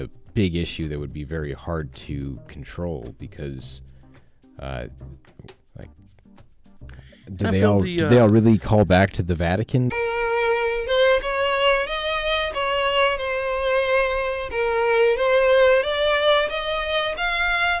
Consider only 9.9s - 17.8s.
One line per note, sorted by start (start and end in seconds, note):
9.90 10.87 A#4
10.87 11.19 C5
11.22 11.86 C#5
11.86 12.52 D#5
12.54 13.17 C#5
13.17 14.49 C5
14.50 15.16 A#4
15.17 15.83 C5
15.83 16.48 D5
16.49 17.15 D#5
17.17 17.80 F5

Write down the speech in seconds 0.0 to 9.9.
a big issue that would be very hard to control because, uh, like, do they all the, uh, do they all really call back to the Vatican?